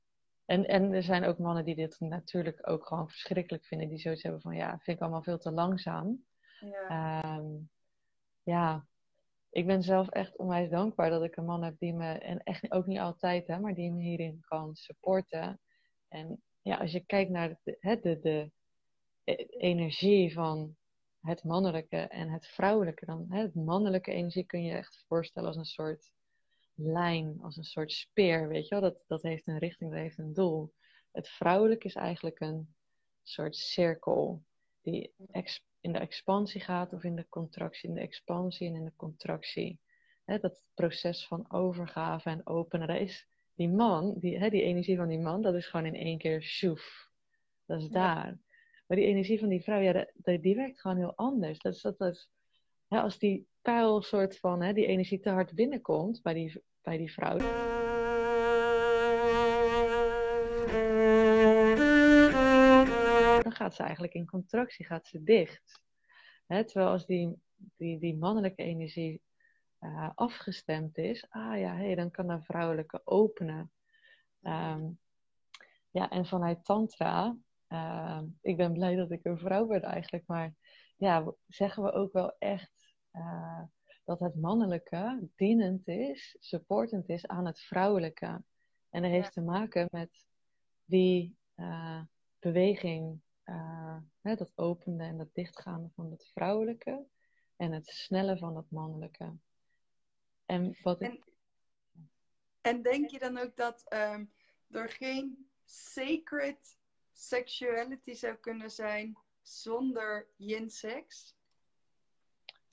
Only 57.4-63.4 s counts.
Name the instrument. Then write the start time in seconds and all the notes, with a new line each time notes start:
cello
57.40 A#3
60.71 A3
61.77 D4
62.31 C4
62.87 A#3